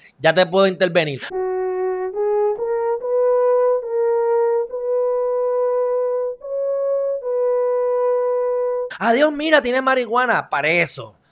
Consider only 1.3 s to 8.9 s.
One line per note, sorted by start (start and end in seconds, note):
1.30 2.13 F#4
2.13 2.55 G#4
2.58 3.00 A#4
3.00 3.82 B4
3.82 4.66 A#4
4.69 6.38 B4
6.40 7.21 C#5
7.21 8.90 B4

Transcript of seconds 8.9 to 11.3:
Adiós, mira, tiene marihuana, para eso.